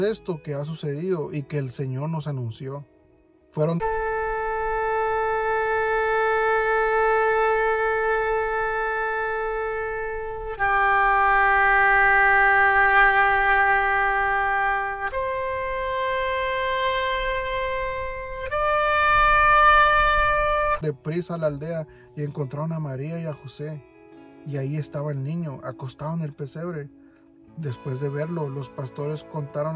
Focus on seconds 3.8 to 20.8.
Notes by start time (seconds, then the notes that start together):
3.80 A4
10.57 G4
15.12 C5
18.50 D5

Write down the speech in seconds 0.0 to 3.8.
esto que ha sucedido y que el Señor nos anunció. Fueron